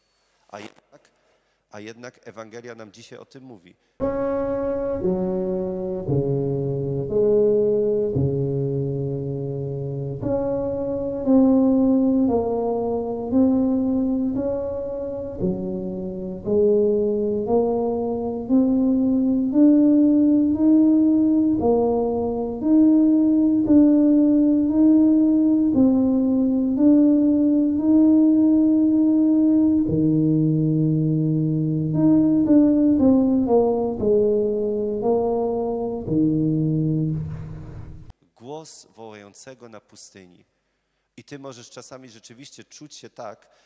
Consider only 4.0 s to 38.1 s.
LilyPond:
\new Staff \with { instrumentName = "tuba" } { \time 4/4 \tempo 4 = 58 cis'4 fis4 cis4 gis4 | cis2 cis'4 c'4 | ais4 c'4 cis'4 fis4 | gis4 ais4 c'4 d'4 |
dis'4 ais4 dis'4 d'4 | dis'4 c'4 d'4 dis'4~ | dis'4 dis2 dis'8 d'8 | c'8 ais8 gis4 ais4 dis4 | }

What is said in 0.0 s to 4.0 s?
A jednak, a jednak Ewangelia nam dzisiaj o tym mówi.